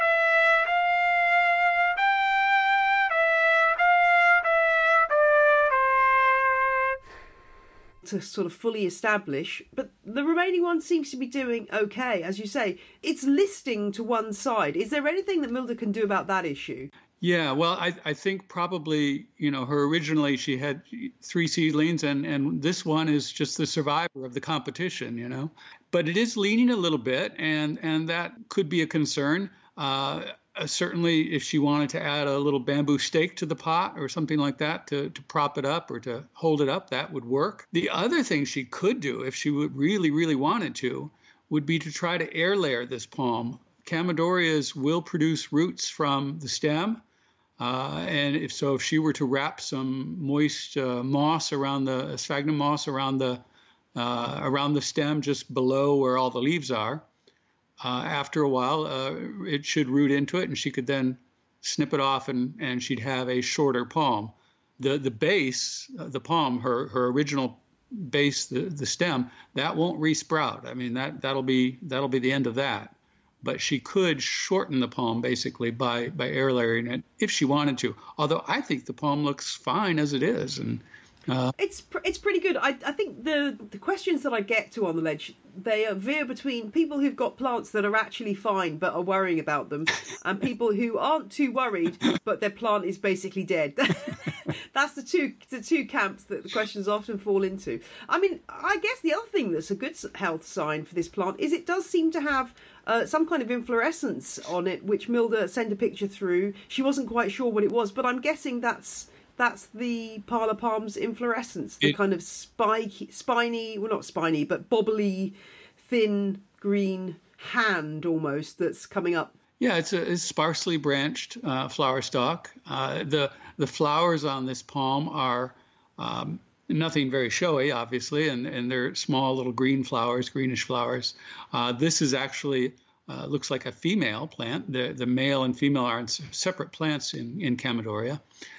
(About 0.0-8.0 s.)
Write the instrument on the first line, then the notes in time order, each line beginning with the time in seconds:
trumpet
0.00 E5
0.66 F5
1.97 G5
3.10 E5
3.78 F5
4.43 E5
5.09 D5
5.70 C5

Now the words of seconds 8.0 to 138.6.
to sort of fully establish, but the remaining one seems to be doing okay. As you say, it's listing to one side. Is there anything that Milda can do about that issue? Yeah, well, I, I think probably, you know, her originally she had three seedlings, and, and this one is just the survivor of the competition, you know. But it is leaning a little bit, and, and that could be a concern. Uh, uh, certainly, if she wanted to add a little bamboo stake to the pot or something like that to, to prop it up or to hold it up, that would work. The other thing she could do, if she would really, really wanted to, would be to try to air layer this palm. Chamaedoreas will produce roots from the stem uh, and if so, if she were to wrap some moist uh, moss around the sphagnum moss around the uh, around the stem just below where all the leaves are, uh, after a while uh, it should root into it, and she could then snip it off, and, and she'd have a shorter palm. The the base, the palm, her her original base, the, the stem, that won't resprout. I mean that that'll be that'll be the end of that but she could shorten the palm basically by by air layering it if she wanted to. Although I think the palm looks fine as it is, and uh, it's pr- it's pretty good. I I think the the questions that I get to on the ledge they veer between people who've got plants that are actually fine but are worrying about them, and people who aren't too worried but their plant is basically dead. that's the two the two camps that the questions often fall into. I mean, I guess the other thing that's a good health sign for this plant is it does seem to have uh, some kind of inflorescence on it, which Milda sent a picture through. She wasn't quite sure what it was, but I'm guessing that's that's the parlor palm's inflorescence, the it, kind of spiky, spiny, well not spiny, but bobbly, thin green hand almost that's coming up Yeah, it's a, it's sparsely branched uh, flower stalk. Uh, the the flowers on this palm are um, nothing very showy, obviously, and, and they're small little green flowers, greenish flowers. Uh, this is actually uh, looks like a female plant. The the male and female are separate plants in in Chamaedorea.